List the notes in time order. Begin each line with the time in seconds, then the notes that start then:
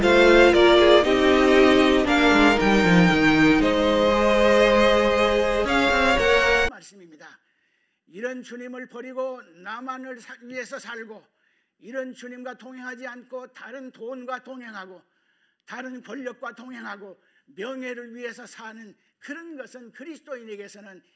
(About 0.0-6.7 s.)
0.00 A3 F4 C5 F5
0.52 A#3 A#4 D5
0.79 G#4
1.02 C4 D#4 G4 D#5
2.05 A#3 D4 A#4 F5
2.32 G#3
2.54 D#4 G5
2.61 G3
2.83 F3
3.11 D#3
3.59 G#3 C5 D#5
4.10 G#4
5.64 C#4 C#5 F5
5.91 C4
6.18 A#3 A#4 F#5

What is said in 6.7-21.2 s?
말씀입니다. 이런 주님을 버리고 나만을 위해서 살고 이런 주님과 동행하지 않고 다른 돈과 동행하고 다른 권력과 동행하고 명예를 위해서 사는 그런 것은 그리스도인에게서는